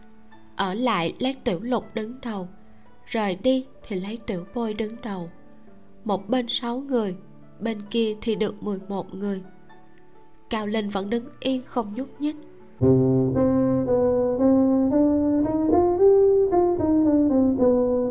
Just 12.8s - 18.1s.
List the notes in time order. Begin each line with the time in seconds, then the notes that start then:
12.80 C3
13.35 C4
13.86 B3
14.38 C4
14.90 D4
15.44 D#4
15.72 F4
15.97 G4
16.51 F4
16.79 D#4
17.05 D4
17.29 C4
17.58 B3